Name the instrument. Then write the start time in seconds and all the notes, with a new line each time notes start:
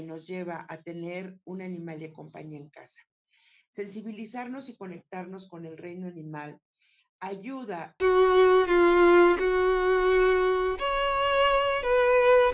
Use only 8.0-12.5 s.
violin
8.00 F#4
8.67 F4
9.39 F#4
10.78 C#5
11.82 B4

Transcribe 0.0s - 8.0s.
y nos lleva a tener un animal de compañía en casa. Sensibilizarnos y conectarnos con el reino animal ayuda